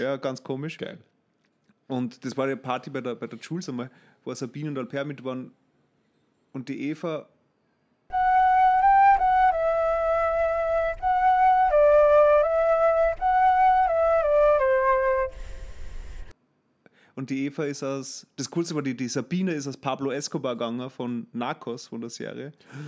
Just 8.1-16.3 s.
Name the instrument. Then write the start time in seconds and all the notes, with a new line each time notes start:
flute
8.10 F#5
8.81 G5
9.18 F#5
9.51 E5
10.99 F#5
11.70 D5
12.42 E5
13.19 F#5
13.87 E5
14.22 D5
14.58 C5